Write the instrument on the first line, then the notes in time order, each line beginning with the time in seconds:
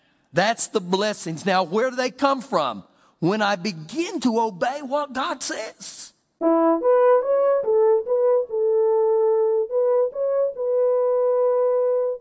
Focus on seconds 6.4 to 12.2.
horn
6.41 E4
6.81 B4
7.22 C#5
7.64 A4
8.06 B4
8.49 A4
9.69 B4
10.12 C#5
10.55 B4